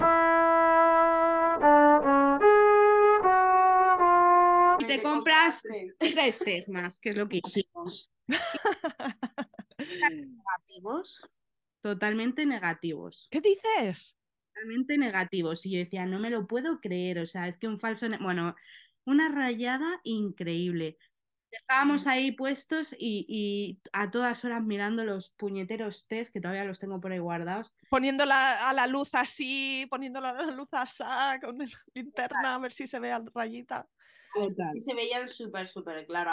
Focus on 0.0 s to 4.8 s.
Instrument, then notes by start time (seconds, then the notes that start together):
trombone
0.00 E4
1.61 D4
2.02 C#4
2.40 G#4
3.23 F#4
3.99 F4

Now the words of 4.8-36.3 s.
Y, te, compras, tres test más, que es lo que hicimos. negativos. Totalmente negativos. ¿Qué dices? Totalmente negativos. Y yo decía, no me lo puedo creer. O sea, es que un falso. Bueno, una rayada increíble. Estábamos ahí puestos y, a todas horas mirando los puñeteros test, que todavía los tengo por ahí guardados. Poniéndola a la luz así, poniéndola a la luz así, con la linterna, a ver si se ve la rayita. Sí se veían súper, súper claro.